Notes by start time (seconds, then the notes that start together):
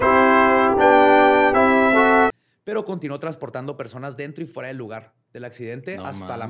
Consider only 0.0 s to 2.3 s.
0.00 C4 E4 G4 C5
0.77 B3 D4 G5
1.53 C4 E4 E5
1.93 F#4 A4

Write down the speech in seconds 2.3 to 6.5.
pero continuó transportando personas dentro y fuera del lugar del accidente No hasta la mames.